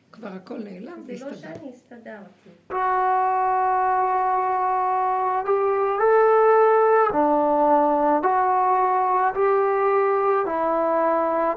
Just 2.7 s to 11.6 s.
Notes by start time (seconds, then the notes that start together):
2.70 F#4
5.45 G4
5.99 A4
7.12 D4
8.22 F#4
9.34 G4
10.45 E4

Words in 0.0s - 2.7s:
כבר הכל נעלם זה לא והסתדרת. שאני הסתדרתי.